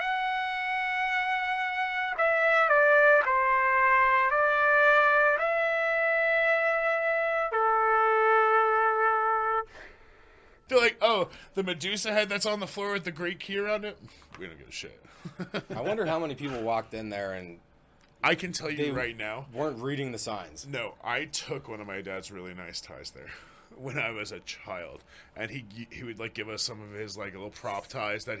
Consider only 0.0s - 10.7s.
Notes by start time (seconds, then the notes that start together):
0.00 F#5
2.17 E5
2.69 D5
3.25 C5
4.31 D5
5.39 E5
7.51 A4